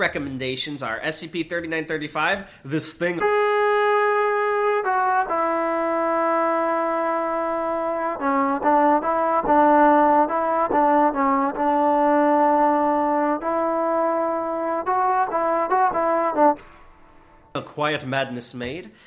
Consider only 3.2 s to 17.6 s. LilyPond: \new Staff \with { instrumentName = "trombone" } { \time 4/4 \tempo 4 = 144 gis'1 | fis'4 e'2.~ | e'1 | cis'4 d'4 e'4 d'4~ |
d'4 e'4 d'4 cis'4 | d'1~ | d'8 e'2.~ e'8 | fis'4 e'4 fis'8 e'4 d'8 | }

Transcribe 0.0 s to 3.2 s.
recommendations are SCP-3935, This Thing